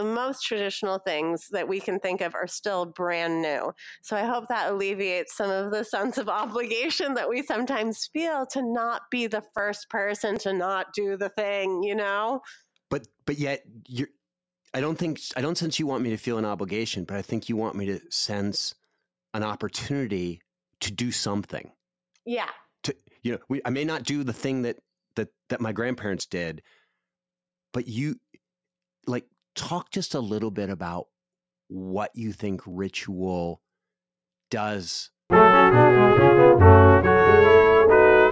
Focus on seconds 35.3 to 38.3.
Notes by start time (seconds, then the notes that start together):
35.30 F#3 A3 G#4 A4
35.51 C#4 F#4
35.70 B2 D4 G#4
35.95 G#3
36.16 C#3 C#4 F4
36.36 B3
36.56 F#2 A3 C#4 F#4
37.02 F#3 F#4 A4 C#5
37.26 G#3
37.43 A3 E4
37.78 G#4
37.89 D#4 F#4 B4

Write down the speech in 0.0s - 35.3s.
most traditional things that we can think of are still brand new. So I hope that alleviates some of the sense of obligation that we sometimes feel to not be the first person to not do the thing, you know? But but yet you're I don't think I don't sense you want me to feel an obligation, but I think you want me to sense an opportunity to do something. Yeah. To you know, we, I may not do the thing that that my grandparents did but you like talk just a little bit about what you think ritual does